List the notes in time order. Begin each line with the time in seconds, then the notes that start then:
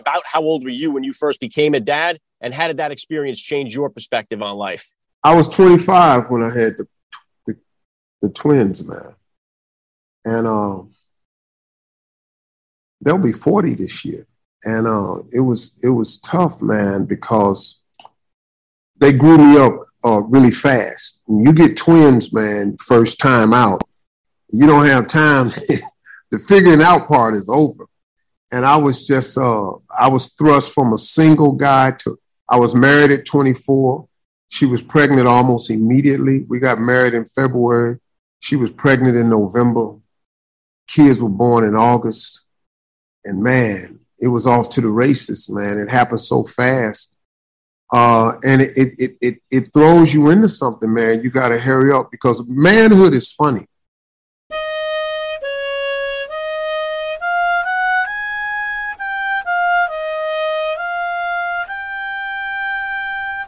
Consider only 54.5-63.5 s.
54.50 D#5
55.41 C#5
56.29 D#5
57.19 F5
57.64 F#5
58.05 G#5
58.98 G5
59.45 F5
59.88 D#5
60.76 F5
61.67 G5